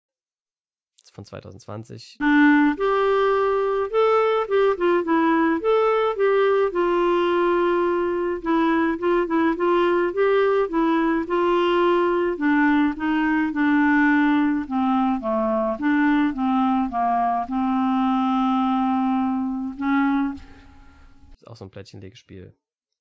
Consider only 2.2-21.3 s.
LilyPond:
\new Staff \with { instrumentName = "clarinet" } { \time 4/4 \tempo 4 = 106 d'4 g'2 a'4 | g'8 f'8 e'4 a'4 g'4 | f'2. e'4 | f'8 e'8 f'4 g'4 e'4 |
f'2 d'4 dis'4 | d'2 c'4 a4 | d'4 c'4 ais4 c'4~ | c'2. cis'4 | }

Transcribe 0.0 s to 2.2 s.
Ist von 2020.